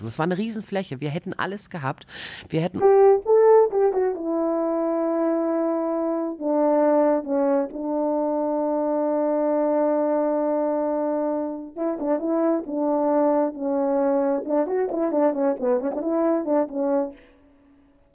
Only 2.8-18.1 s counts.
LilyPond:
\new Staff \with { instrumentName = "horn" } { \time 4/4 \tempo 4 = 134 g'4 a'4 g'8 fis'8 e'4~ | e'1 | d'2 cis'4 d'4~ | d'1~ |
d'1 | e'8 d'8 e'4 d'2 | cis'2 d'8 fis'8 e'8 d'8 | cis'8 b8 cis'16 d'16 e'4 d'8 cis'4 | }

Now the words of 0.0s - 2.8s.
Und es war eine Riesenfläche, wir hätten alles gehabt, wir hätten